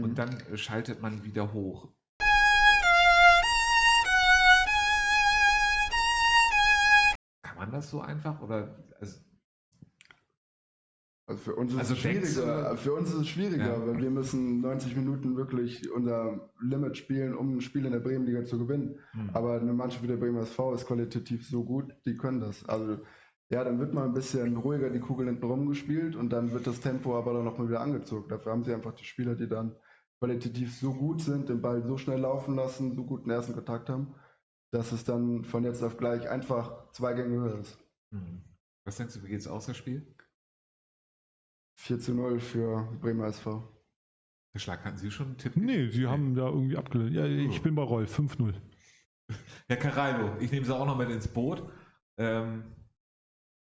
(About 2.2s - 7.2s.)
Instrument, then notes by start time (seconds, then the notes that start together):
violin
2.20 G#5
2.82 F5
3.42 A#5
4.04 F#5
4.66 G#5
5.91 A#5
6.51 G#5